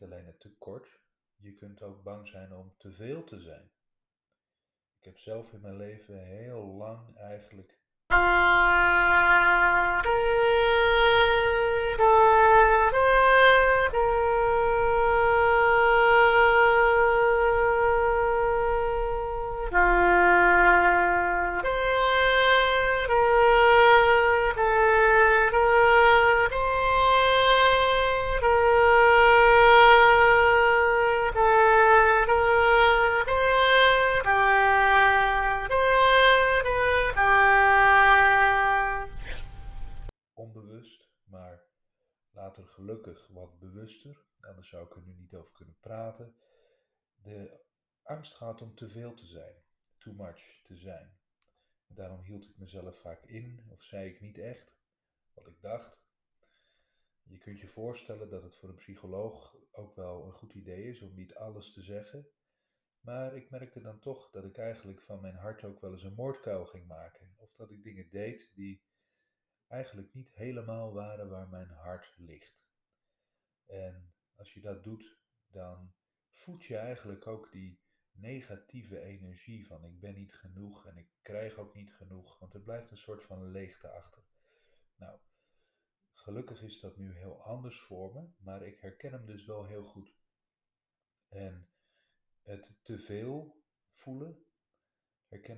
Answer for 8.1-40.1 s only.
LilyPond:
\new Staff \with { instrumentName = "oboe" } { \time 4/4 \tempo 4 = 62 f'2 ais'2 | a'4 c''4 ais'2~ | ais'1 | f'2 c''4. ais'8~ |
ais'4 a'4 ais'4 c''4~ | c''4 ais'2. | a'4 ais'4 c''4 g'4~ | g'8 c''4 b'8 g'2 | }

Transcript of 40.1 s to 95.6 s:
onbewust, maar later gelukkig wat bewuster, anders zou ik er nu niet over kunnen praten, de angst gehad om te veel te zijn, too much te zijn. Daarom hield ik mezelf vaak in of zei ik niet echt wat ik dacht. Je kunt je voorstellen dat het voor een psycholoog ook wel een goed idee is om niet alles te zeggen. Maar ik merkte dan toch dat ik eigenlijk van mijn hart ook wel eens een moordkuil ging maken. Of dat ik dingen deed die eigenlijk niet helemaal waren waar mijn hart ligt. En als je dat doet, dan voed je eigenlijk ook die negatieve energie van ik ben niet genoeg en ik krijg ook niet genoeg, want er blijft een soort van leegte achter. Nou, gelukkig is dat nu heel anders voor me, maar ik herken hem dus wel heel goed. En het te veel voelen herken